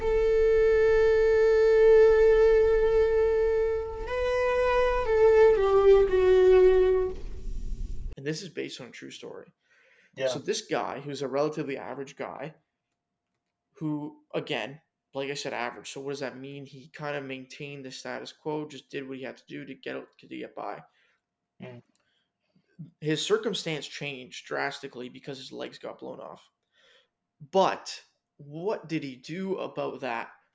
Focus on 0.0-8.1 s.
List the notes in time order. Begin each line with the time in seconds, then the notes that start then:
0.00 A4
4.07 B4
5.06 A4
5.56 G4
6.08 F#4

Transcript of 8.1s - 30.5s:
And this is based on a true story. Yeah. So this guy, who's a relatively average guy, who again, like I said, average. So what does that mean? He kind of maintained the status quo, just did what he had to do to get to get by. Mm. His circumstance changed drastically because his legs got blown off. But what did he do about that